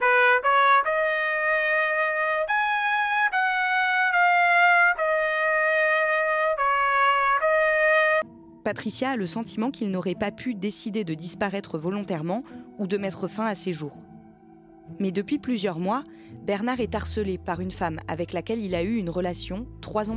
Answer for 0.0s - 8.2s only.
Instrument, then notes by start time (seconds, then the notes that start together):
trumpet
0.00 B4
0.43 C#5
0.84 D#5
2.47 G#5
3.31 F#5
4.12 F5
4.97 D#5
6.57 C#5
7.40 D#5